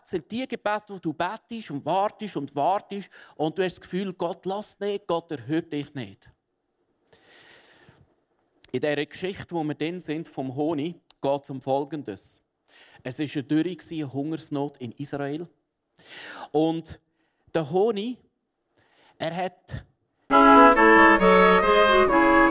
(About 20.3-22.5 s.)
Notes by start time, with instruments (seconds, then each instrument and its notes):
20.30 bassoon C#4, clarinet C#4, oboe E4, flute G#4
20.53 bassoon B3
20.74 bassoon A3, clarinet E4, oboe A4, flute C#5
20.95 bassoon G#3
21.19 bassoon F#3, clarinet A4, oboe C#5, flute D#5
21.61 bassoon G#3, clarinet G#4, oboe C5
21.88 clarinet F#4
22.05 bassoon C#3, clarinet E4, oboe G#4, flute C#5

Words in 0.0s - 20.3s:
sind die Gebete, wo du betest und wartest und wartest und du hast das Gefühl, Gott lässt nicht, Gott erhört dich nicht. In dieser Geschichte, wo wir drin sind, vom Honig, geht es um Folgendes. Es war eine Dürre, eine Hungersnot in Israel. Und der Honig, er hat